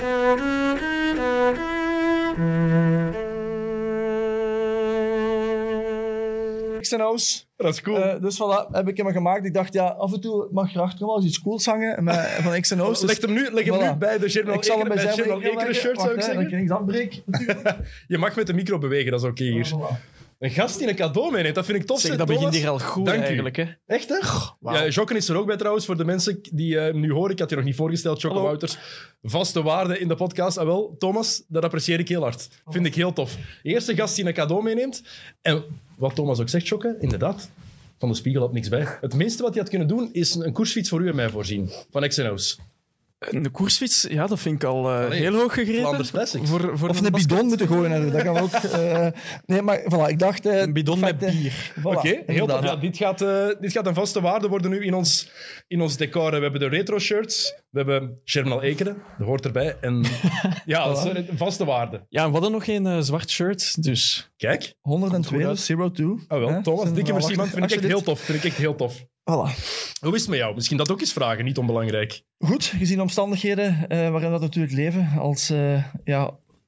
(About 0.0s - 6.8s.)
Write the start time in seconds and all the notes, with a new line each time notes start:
0.00 B3
0.38 C#4
0.79 D#4
1.16 B3
1.55 E4
2.36 E3
3.12 A3